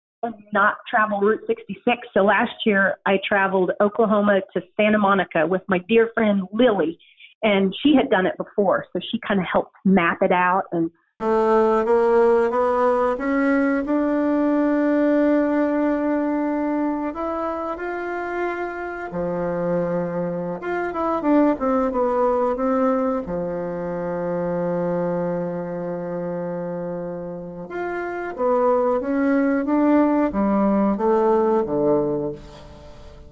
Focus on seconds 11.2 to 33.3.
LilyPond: \new Staff \with { instrumentName = "bassoon" } { \time 4/4 \tempo 4 = 91 a4 ais4 b4 cis'4 | d'1~ | d'4 e'4 f'2 | f2~ f16 f'8 e'8 d'8 c'16~ |
c'16 b4 c'4 f4.~ f16~ | f1~ | f4 f'4 b4 cis'4 | d'4 g4 a4 d4 | }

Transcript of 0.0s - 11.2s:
not travel Route 66. So last year I traveled Oklahoma to Santa Monica with my dear friend Lily, and she had done it before, so she kind of helped map it out and